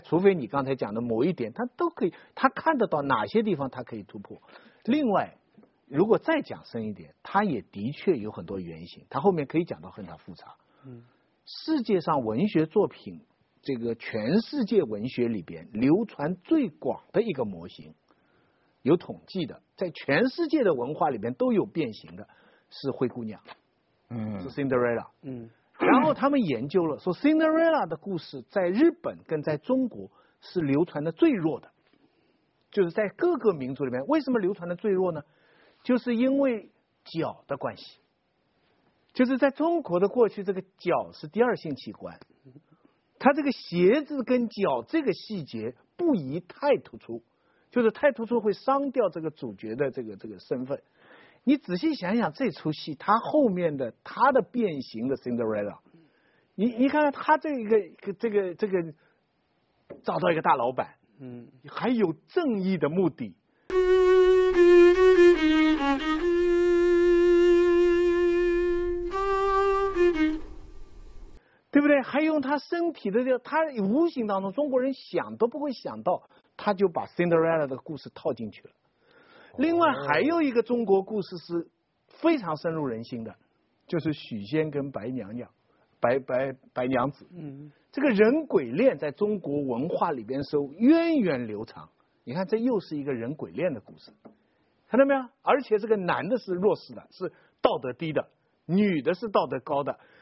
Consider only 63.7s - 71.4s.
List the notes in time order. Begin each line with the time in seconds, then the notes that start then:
63.70 F#4
64.54 F4
64.95 F#4
65.15 F4
65.35 D#4
65.77 C#4
66.00 D#4
66.19 F4
69.11 G4
69.95 F4
70.14 D#4